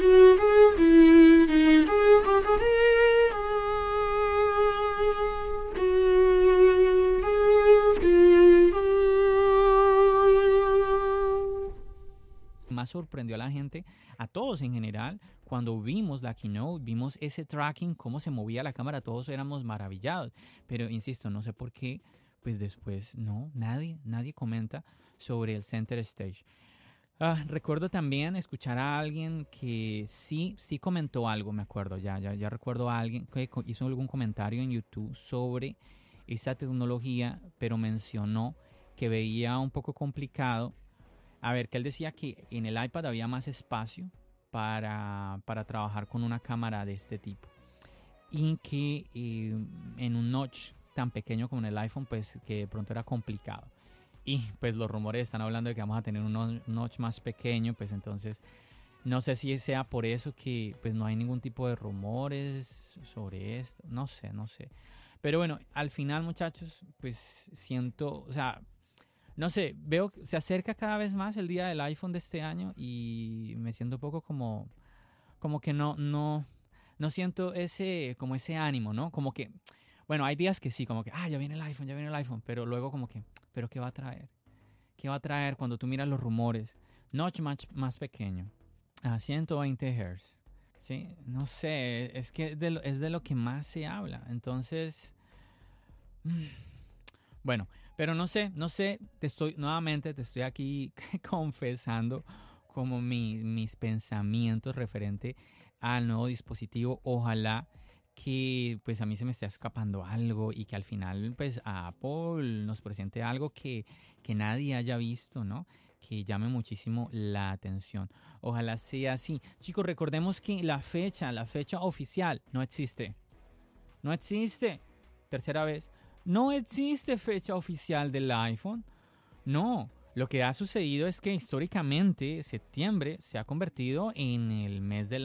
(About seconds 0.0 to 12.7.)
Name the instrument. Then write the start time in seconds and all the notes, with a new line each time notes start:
viola
0.00 F#4
0.38 G#4
0.77 E4
1.47 D#4
1.87 G#4
2.25 G4
2.44 G#4
2.60 A#4
3.31 G#4
5.76 F#4
7.22 G#4
8.02 F4
8.72 G4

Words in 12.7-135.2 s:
más sorprendió a la gente, a todos en general, cuando vimos la keynote, vimos ese tracking, cómo se movía la cámara, todos éramos maravillados. Pero insisto, no sé por qué, pues después no, nadie, nadie comenta sobre el Center Stage. Ah, recuerdo también escuchar a alguien que sí, sí comentó algo, me acuerdo, ya, ya, recuerdo a alguien que hizo algún comentario en YouTube sobre esa tecnología, pero mencionó que veía un poco complicado. A ver, que él decía que en el iPad había más espacio para, para trabajar con una cámara de este tipo. Y que eh, en un notch tan pequeño como en el iPhone, pues que de pronto era complicado. Pues los rumores están hablando de que vamos a tener un notch más pequeño, pues entonces no sé si sea por eso que pues no hay ningún tipo de rumores sobre esto, no sé, no sé. Pero bueno, al final muchachos, pues siento, o sea, no sé, veo que se acerca cada vez más el día del iPhone de este año y me siento un poco como, como que no, no, no siento ese, como ese ánimo, ¿no? Como que, bueno, hay días que sí, como que, ah, ya viene el iPhone, ya viene el iPhone, pero luego como que, pero ¿qué va a traer? ¿Qué va a traer cuando tú miras los rumores? Notch más, más pequeño, a 120 Hz. Sí, no sé, es que es de lo que más se habla. Entonces, mm, bueno, pero no sé, no sé, te estoy, nuevamente te estoy aquí confesando como mis pensamientos referente al nuevo dispositivo. Ojalá que pues a mí se me esté escapando algo y que al final pues a Apple nos presente algo que, que nadie haya visto, ¿no? Que llame muchísimo la atención. Ojalá sea así. Chicos, recordemos que la fecha, la fecha oficial no existe. No existe. Tercera vez. No existe fecha oficial del iPhone. No. Lo que ha sucedido es que históricamente septiembre se ha convertido en el mes del